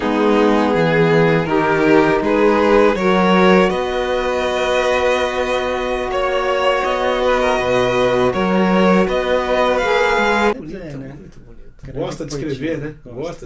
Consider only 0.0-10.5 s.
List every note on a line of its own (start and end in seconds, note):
0.00 0.74 G#3
0.00 1.46 B3
0.00 0.74 D#4
0.00 1.45 G#4
0.74 1.46 E3
0.74 1.48 G#4
1.45 2.20 D#3
1.45 2.94 D#4
1.45 2.22 G4
1.45 2.19 A#4
2.21 2.95 G#3
2.21 2.97 G#4
2.21 2.95 B4
2.95 3.69 F#3
2.95 9.83 F#4
2.95 3.69 A#4
2.95 3.69 C#5
3.69 6.08 B3
3.69 6.10 B4
3.69 6.10 D#5
6.08 6.82 A#3
6.08 6.84 C#5
6.08 7.21 C#5
6.84 7.58 B3
6.84 8.32 D#5
7.21 7.40 B4
7.40 7.58 A#4
7.58 8.33 B2
7.58 8.32 B4
8.33 9.07 F#3
8.33 9.06 A#4
8.33 9.07 C#5
9.06 9.81 B3
9.06 10.53 B4
9.06 9.77 D#5
9.77 10.17 A#3
9.77 10.53 G#4
9.77 10.51 F5
10.17 10.53 G#3